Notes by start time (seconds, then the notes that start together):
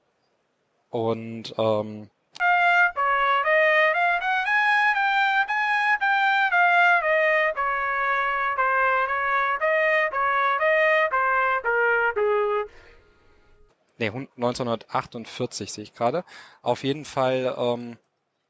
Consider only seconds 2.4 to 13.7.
2.40 F5
2.95 C#5
3.43 D#5
3.94 F5
4.20 F#5
4.45 G#5
4.95 G5
5.47 G#5
6.00 G5
6.51 F5
7.02 D#5
7.55 C#5
8.57 C5
9.07 C#5
9.60 D#5
10.12 C#5
10.59 D#5
11.11 C5
11.64 A#4
12.16 G#4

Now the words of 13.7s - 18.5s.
nee, hun- 1948 sehe ich gerade. Auf jeden Fall ähm,